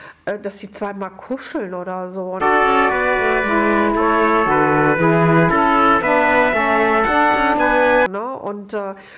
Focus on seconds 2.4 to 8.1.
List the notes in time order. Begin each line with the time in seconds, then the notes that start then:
2.40 D4 F#4 A4 D5
2.65 C#4
2.90 B3 B4
3.18 A3
3.43 G#3 E4
3.94 A3 A4 C#5
4.44 D3 F#4 B4
4.97 E3 E4 G#4
5.49 C#4 A4
6.01 B3 D4 B4 E5
6.51 A3 C#4 A4
7.04 D4 F#5
7.34 C#4
7.56 B3 B4 G#5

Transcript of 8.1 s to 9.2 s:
Ne? Und äh,